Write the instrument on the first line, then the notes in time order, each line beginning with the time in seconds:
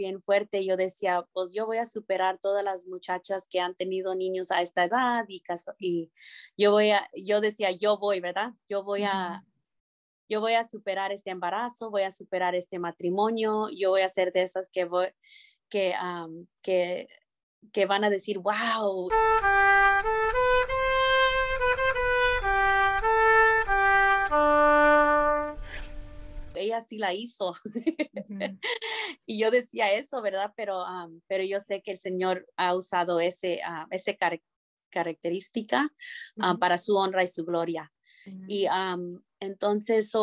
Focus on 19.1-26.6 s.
oboe
19.10 A4
19.41 G4
20.03 A4
20.33 B4
20.68 C5
21.59 B4
21.77 C5
21.94 B4
22.42 G4
23.02 A4
23.66 G4
24.29 D4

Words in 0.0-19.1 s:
bien fuerte, yo decía, pues yo voy a superar todas las muchachas que han tenido niños a esta edad y, y yo voy a, yo decía, yo voy, ¿verdad? Yo voy a, yo voy a superar este embarazo, voy a superar este matrimonio, yo voy a ser de esas que voy, que, que que van a decir, wow,